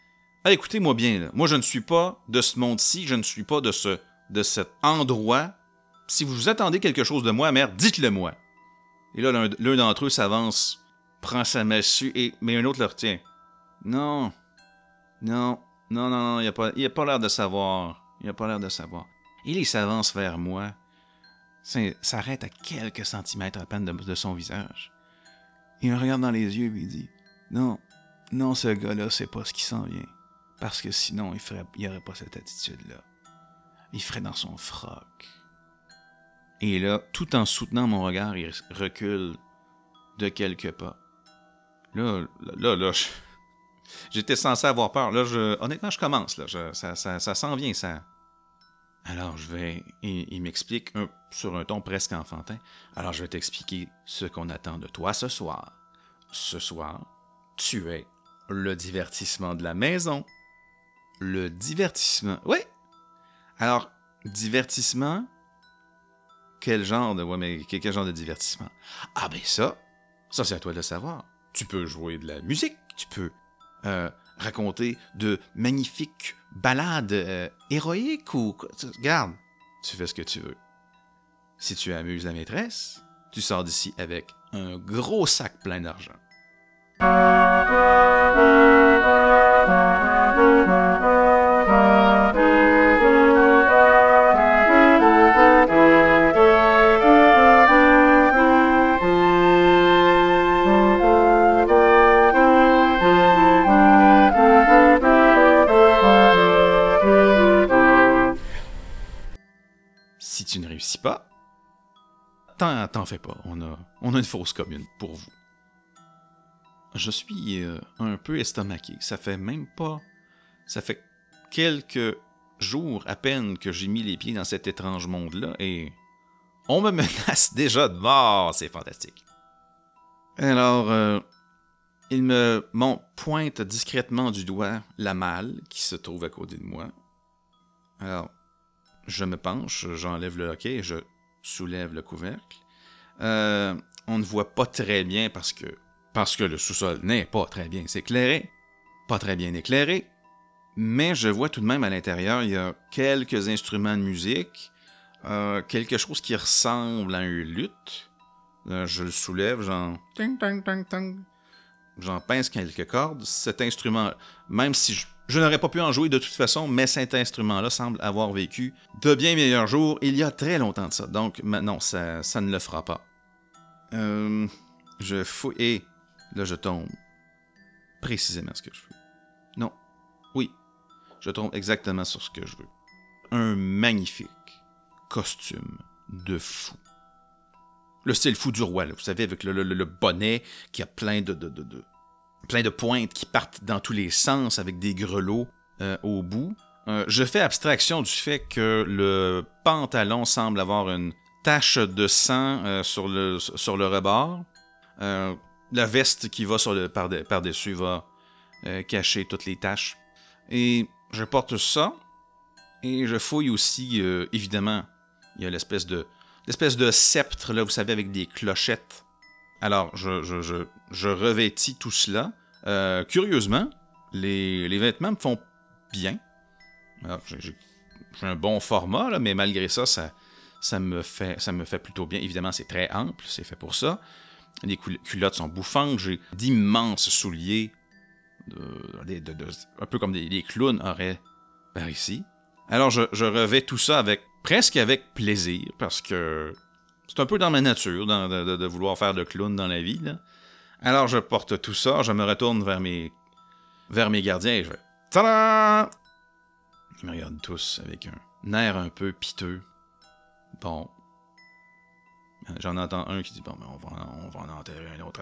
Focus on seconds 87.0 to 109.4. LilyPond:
<<
  \new Staff \with { instrumentName = "flute" } { \time 4/4 \tempo 4 = 90 cis''4 dis''4 e''4 dis''4 | cis''2 dis''2 | b'4 cis''4 dis''4 e''4 | fis''4 e''2 f''4 |
g''2 a''2~ | a''4 f''4 g''2 | a''4 g''4 f''4 e''8 d''8 | e''8 f''8 d''2 c''4 | }
  \new Staff \with { instrumentName = "oboe" } { \time 4/4 fis'1~ | fis'2. ais'4 | gis'4. fis'4. gis'4 | a'4 gis'4 cis''4 d''4~ |
d''4 c''2.~ | c''2 d''4 c''4~ | c''4. b'8 a'4 g'4 | c''2 b'4 g'4 | }
  \new Staff \with { instrumentName = "clarinet" } { \time 4/4 ais4 b4 cis'4 b4 | ais8 b8 cis'8 ais8 b4 ais4 | dis'4 cis'4 b4. e'8~ | e'8 dis'8 e'4 a'2 |
d'4 e'4 f'2~ | f'2. e'4 | f'8 e'8 d'4 c'8 d'8 e'4 | a'2 g'8 f'8 e'4 | }
  \new Staff \with { instrumentName = "bassoon" } { \time 4/4 fis4 b4 ais4 b4 | fis8 gis8 ais8 fis8 b4 g4 | gis4 ais4 b4 gis8 cis'8 | a8 b8 e4 a4 d'8 c'8 |
b4 c'4 f2~ | f8 g8 a4 ais4 c'4 | f4 g4 a8 b8 c'8 b8 | a8 g8 f4 g4 c4 | }
>>